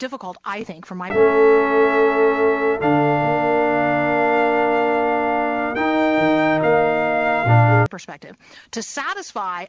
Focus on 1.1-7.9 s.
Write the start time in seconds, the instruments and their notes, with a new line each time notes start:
1.10 tuba A3, trombone C#4, horn A4, trumpet E5
2.80 tuba D3, trombone D4, trumpet F5
3.22 tuba A#3, horn A#4
5.75 tuba D#4, trombone D#4, trumpet G5
6.17 tuba D#3
6.62 tuba A#3, trumpet F5
7.45 tuba A#2, trombone D4
7.67 horn G#4